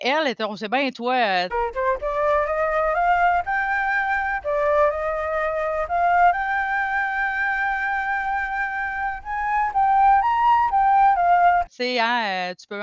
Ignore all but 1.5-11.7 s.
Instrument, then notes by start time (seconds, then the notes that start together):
flute
1.50 A#4
1.74 C5
2.01 D5
2.46 D#5
2.94 F5
3.45 G5
4.44 D5
4.90 D#5
5.88 F5
6.32 G5
9.23 G#5
9.73 G5
10.21 A#5
10.70 G5
11.15 F5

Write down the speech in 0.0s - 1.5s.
elle était on sait bien toi,